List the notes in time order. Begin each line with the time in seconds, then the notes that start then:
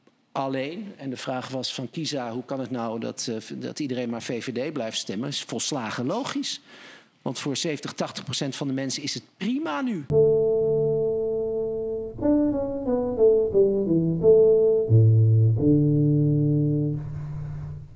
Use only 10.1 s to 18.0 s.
10.10 A3
12.21 D4
12.51 C#4
12.85 B3
13.17 A3
13.52 G3
13.86 E3
14.21 A3
14.88 A2
15.59 D3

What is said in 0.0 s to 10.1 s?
alleen. En de vraag was van Kisa, hoe kan het nou dat, eh, dat iedereen maar VVD blijft stemmen? is volslagen logisch. Want voor 70, 80 procent van de mensen is het prima nu.